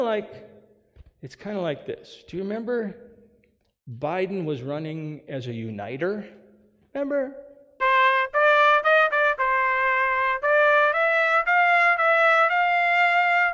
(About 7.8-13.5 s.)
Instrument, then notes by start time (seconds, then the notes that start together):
trumpet
7.80 C5
8.33 D5
8.83 D#5
9.11 D5
9.38 C5
10.42 D5
10.93 E5
11.46 F5
11.97 E5
12.49 F5